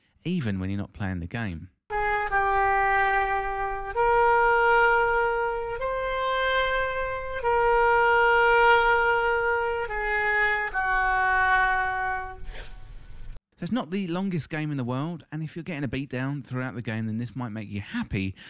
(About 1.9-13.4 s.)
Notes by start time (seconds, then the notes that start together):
1.90 G#4
2.30 G4
3.94 A#4
5.79 C5
7.42 A#4
9.88 G#4
10.72 F#4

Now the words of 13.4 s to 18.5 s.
So it's not the longest game in the world, and if you're getting a beat down throughout the game, then this might make you happy